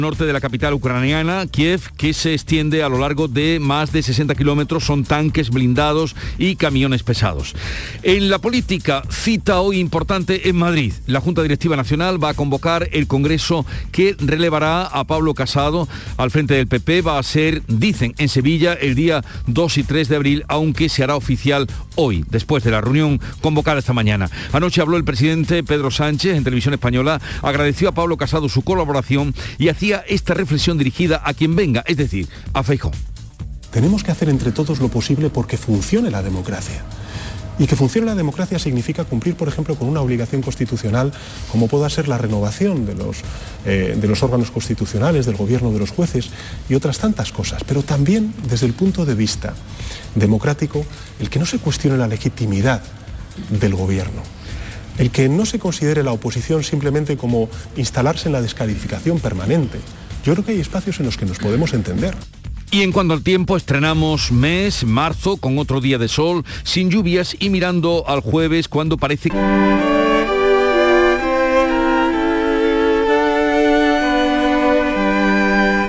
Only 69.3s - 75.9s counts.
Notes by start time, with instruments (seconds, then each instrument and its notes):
69.30 cello G3, viola D4, violin B4 G5
69.79 cello A3, violin C#5
70.25 cello B3, viola G4, violin D5
70.72 viola F4
71.19 cello C4, viola E4, violin C5
71.68 violin A#4
72.12 cello C#4, violin A4
73.06 viola D4, cello D4, violin F#5
74.01 cello B3, violin B4
74.94 cello G3, violin G5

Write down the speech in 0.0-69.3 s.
norte de la capital ucraniana, Kiev, que se extiende a lo largo de más de 60 kilómetros. Son tanques blindados y camiones pesados. En la política, cita hoy importante en Madrid. La Junta Directiva Nacional va a convocar el Congreso que relevará a Pablo Casado al frente del PP. Va a ser, dicen, en Sevilla el día 2 y 3 de abril, aunque se hará oficial hoy, después de la reunión convocada esta mañana. Anoche habló el presidente Pedro Sánchez en televisión española agradeció a Pablo Casado su colaboración y hacía esta reflexión dirigida a quien venga, es decir, a Feijó. Tenemos que hacer entre todos lo posible porque funcione la democracia. Y que funcione la democracia significa cumplir, por ejemplo, con una obligación constitucional como pueda ser la renovación de los, eh, de los órganos constitucionales, del gobierno de los jueces y otras tantas cosas. Pero también desde el punto de vista democrático, el que no se cuestione la legitimidad del gobierno. El que no se considere la oposición simplemente como instalarse en la descalificación permanente. Yo creo que hay espacios en los que nos podemos entender. Y en cuanto al tiempo, estrenamos mes, marzo, con otro día de sol, sin lluvias y mirando al jueves cuando parece